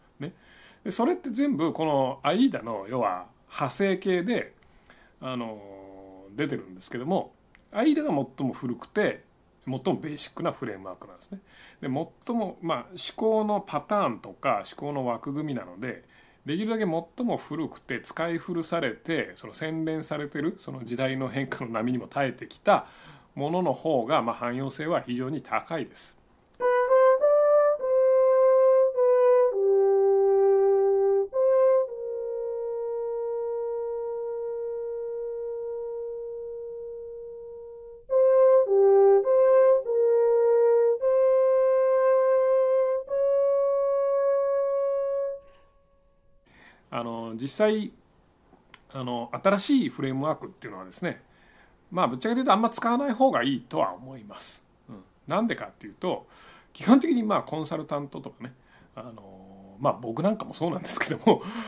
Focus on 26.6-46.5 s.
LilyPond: \new Staff \with { instrumentName = "horn" } { \time 4/4 \tempo 4 = 102 b'8 c''8 d''4 c''2 | b'4 g'2. | c''4 ais'2.~ | ais'1~ |
ais'2.~ ais'8 c''8~ | c''8 g'4 c''4 ais'4.~ | ais'8 c''2.~ c''8 | cis''1 | }